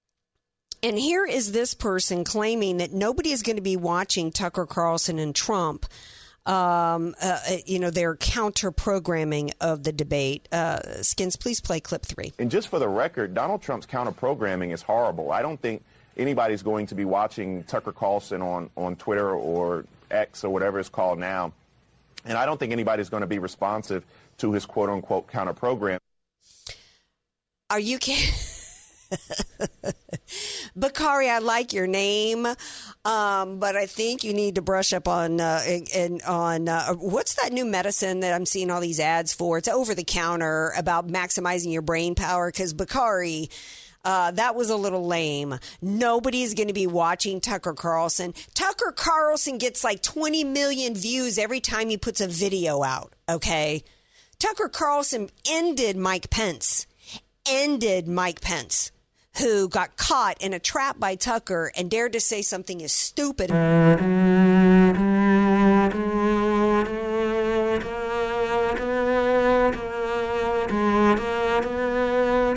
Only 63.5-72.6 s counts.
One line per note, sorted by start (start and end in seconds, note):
63.50 63.98 E3
63.99 64.95 F#3
64.95 65.91 G3
65.92 66.85 G#3
66.85 67.81 A3
67.81 68.76 A#3
68.78 69.73 B3
69.73 70.69 A#3
70.70 71.18 G#3
71.18 71.63 A#3
71.63 72.56 B3